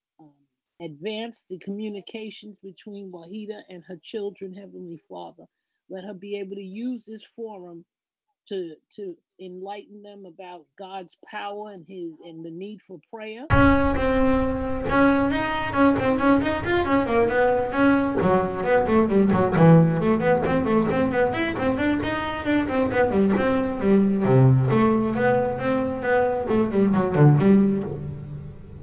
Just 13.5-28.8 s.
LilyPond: \new Staff \with { instrumentName = "double bass" } { \time 4/4 \tempo 4 = 134 cis'4 c'2 cis'4 | dis'4 cis'8 c'8 cis'8 dis'8 f'8 cis'8 | ais8 b4 cis'4 fis4 b8 | a8 g8 fis8 e4 a8 b8 c'8 |
a8 c'8 b8 e'8 c'8 d'8 dis'4 | d'8 c'8 b8 g8 c'4 g4 | c4 a4 b4 c'4 | b4 a8 g8 fis8 d8 g4 | }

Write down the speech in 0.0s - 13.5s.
um, advance the communications between Wahida and her children, Heavenly Father. Let her be able to use this forum to to enlighten them about God's power and his and the need for prayer.